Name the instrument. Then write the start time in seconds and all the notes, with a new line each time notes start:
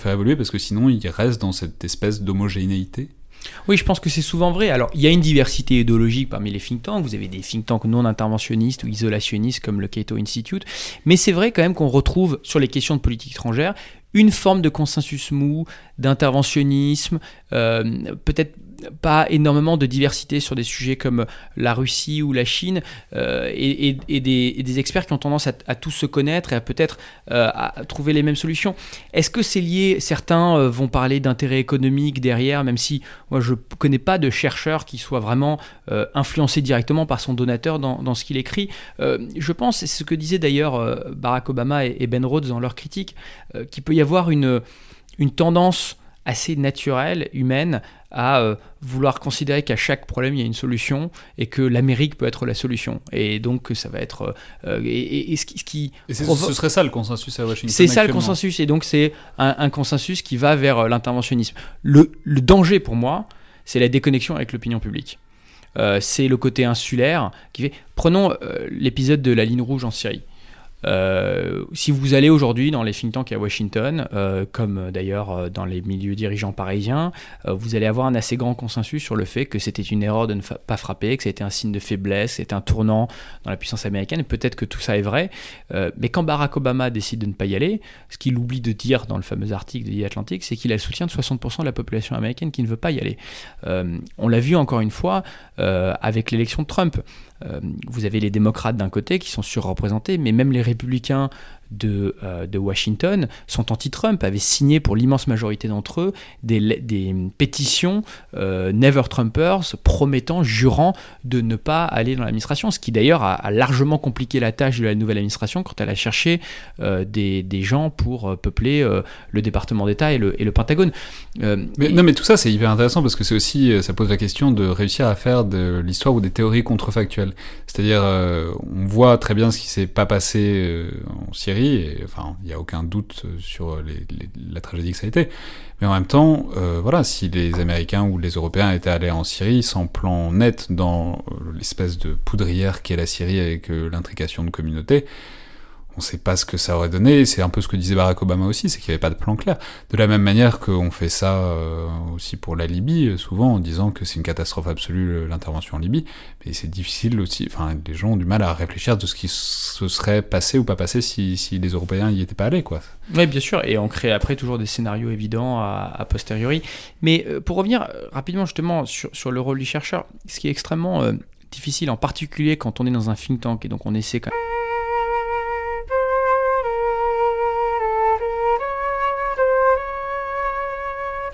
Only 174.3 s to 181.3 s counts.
flute
174.30 A#4
175.89 C5
176.63 A#4
177.79 A4
178.19 A#4
178.58 C#5
179.36 C5
179.76 C#5